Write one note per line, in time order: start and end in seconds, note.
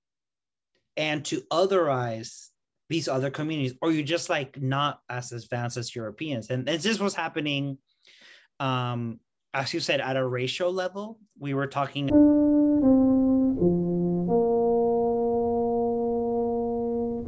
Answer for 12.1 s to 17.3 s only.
12.10 12.81 D4
12.81 13.55 C4
13.59 14.27 F3
14.27 17.23 A#3